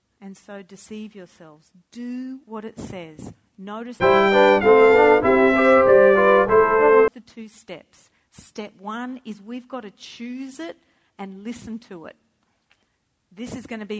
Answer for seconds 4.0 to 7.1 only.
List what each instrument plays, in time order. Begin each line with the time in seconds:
4.00 tuba G3, trombone E4, horn C5, trumpet G5
4.31 trombone D4, horn B4
4.60 tuba A3, trombone C4, horn A4, trumpet F5
4.91 tuba B3, trombone D4
5.22 tuba C4, trombone E4, horn G4, trumpet E5
5.55 trombone G4, horn C5
5.86 tuba G3, trumpet D5
6.15 trombone F4, horn B4
6.47 tuba A3, trombone E4, horn A4, trumpet C5
6.79 trombone D4
6.92 trombone C4